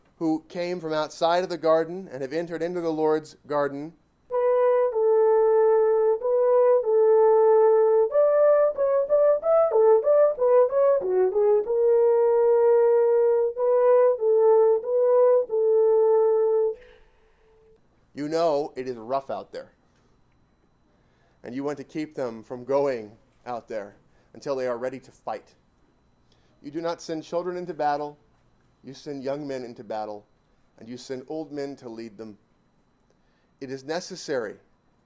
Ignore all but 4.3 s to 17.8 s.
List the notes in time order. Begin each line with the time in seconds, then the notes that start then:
4.30 B4
4.92 A4
6.20 B4
6.83 A4
8.10 D5
8.75 C#5
9.08 D5
9.42 E5
9.71 A4
10.02 D5
10.37 B4
10.69 C#5
11.01 F#4
11.31 G#4
11.66 A#4
13.56 B4
14.18 A4
14.82 B4
15.49 A4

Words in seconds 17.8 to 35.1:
you know it is rough out there. And you want to keep them from going out there until they are ready to fight. You do not send children into battle, you send young men into battle, and you send old men to lead them. It is necessary